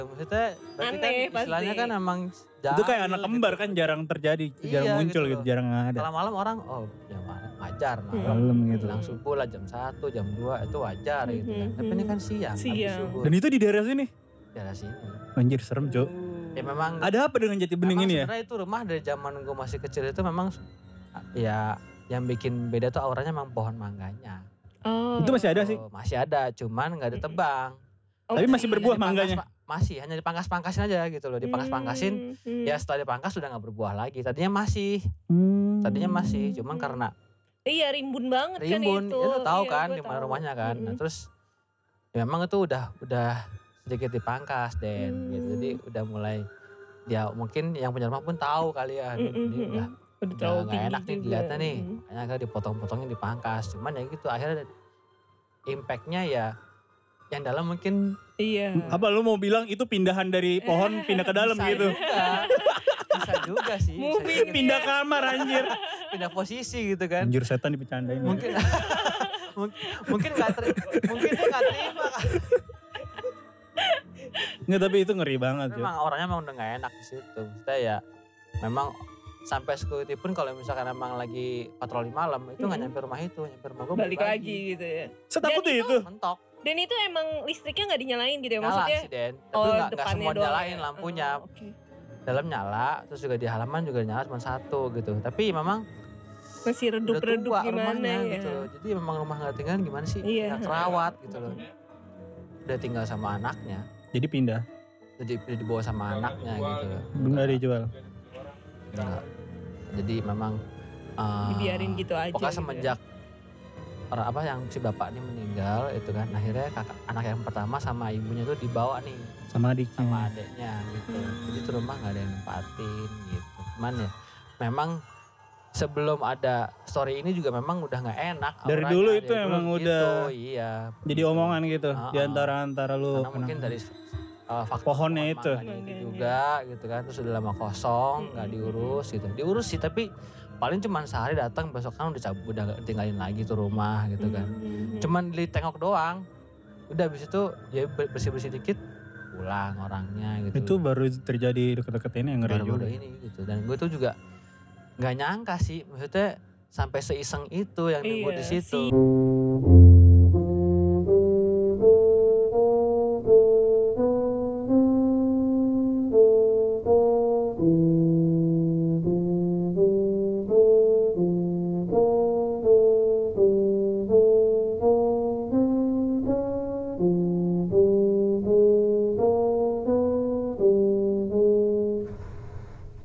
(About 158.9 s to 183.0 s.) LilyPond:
\new Staff \with { instrumentName = "tuba" } { \time 4/4 \tempo 4 = 83 c4 f,4 f4 g4 | a4 ais4 a4 b4 | c'2 a4 ais4 | e2 f4 g4 |
a4 f4 ais4 a4 | g4 a4 ais4 c'4 | cis'4 f4 g4 gis4 | ais4 b4 g4 gis4 | }